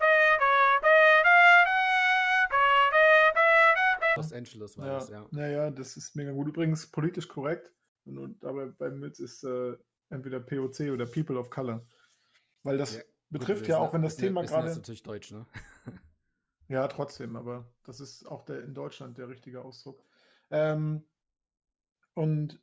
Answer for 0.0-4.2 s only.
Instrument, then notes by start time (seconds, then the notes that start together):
trumpet
0.00 D#5
0.39 C#5
0.82 D#5
1.24 F5
1.65 F#5
2.50 C#5
2.91 D#5
3.35 E5
3.75 F#5
4.01 E5